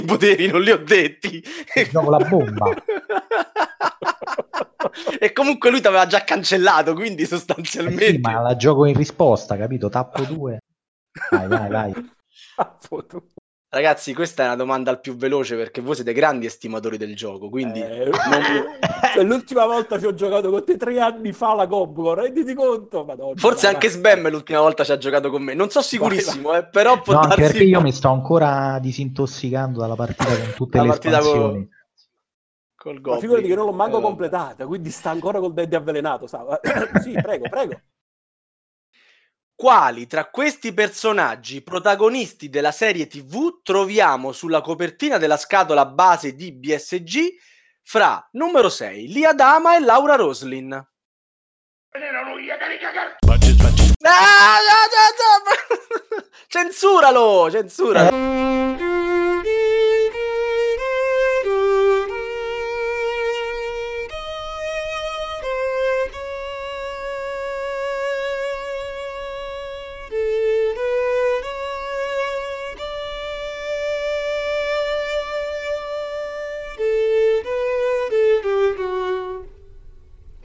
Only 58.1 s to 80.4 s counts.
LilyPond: \new Staff \with { instrumentName = "violin" } { \time 4/4 \tempo 4 = 90 c'4 f'4 a'4 ais'4 | c''4 g'4 ais'2~ | ais'4 dis''2 c''4 | cis''1~ |
cis''2 a'4 b'4 | cis''2 d''2~ | d''1 | a'4 b'4 a'8 g'8 fis'4 | }